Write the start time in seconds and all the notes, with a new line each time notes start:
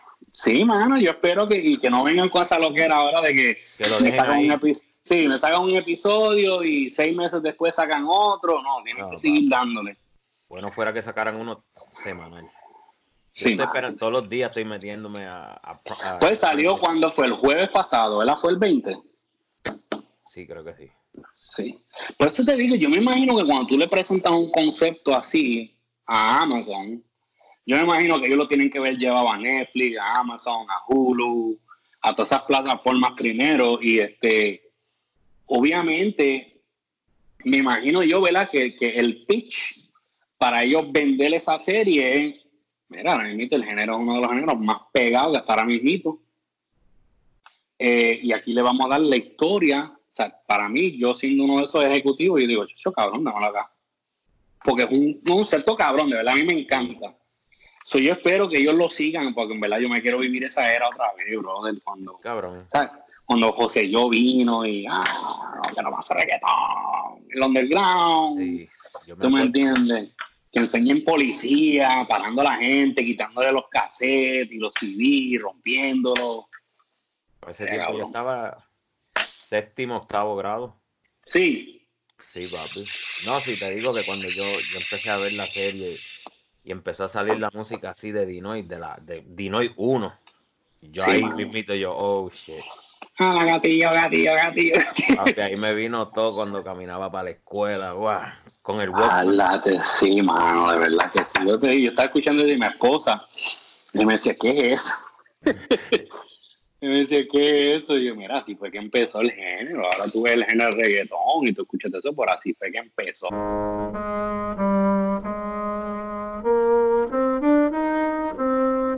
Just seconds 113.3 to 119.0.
113.30 G#2
113.92 G#3
114.56 G3
115.23 G#3
116.43 A#3
117.10 C4
117.40 D4
117.71 D#4
118.37 C4